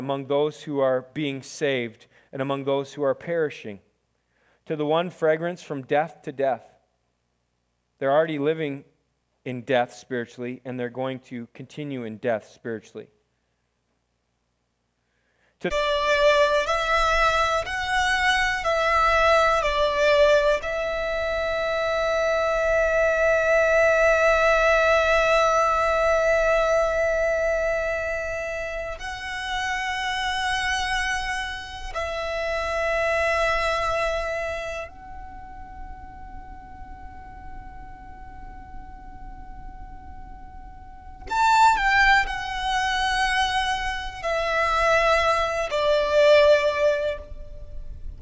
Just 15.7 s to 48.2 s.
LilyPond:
\new Staff \with { instrumentName = "violin" } { \time 4/4 \tempo 4 = 61 d''4 e''4 fis''4 e''4 | d''4 e''2.~ | e''1~ | e''4. fis''2~ fis''8~ |
fis''8 e''2. fis''8~ | fis''1~ | fis''2 a''8 g''8 fis''4~ | fis''4 e''4. d''4. | }